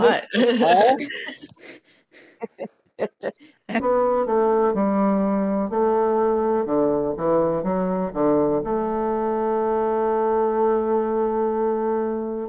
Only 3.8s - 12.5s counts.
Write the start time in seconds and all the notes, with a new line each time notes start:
3.80 B3
4.26 A3
4.74 G3
5.70 A3
6.65 D3
7.17 E3
7.63 F#3
8.13 D3
8.64 A3